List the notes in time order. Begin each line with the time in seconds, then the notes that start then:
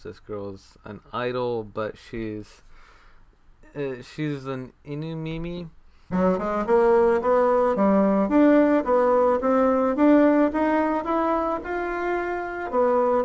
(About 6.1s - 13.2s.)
6.11 F#3
6.38 G#3
6.66 A#3
7.21 B3
7.75 G3
8.28 D4
8.84 B3
9.40 C4
9.95 D4
10.52 D#4
11.04 E4
11.63 F4
12.71 B3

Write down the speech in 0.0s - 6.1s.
This girl's an idol, but she's uh, she's an Inumimi.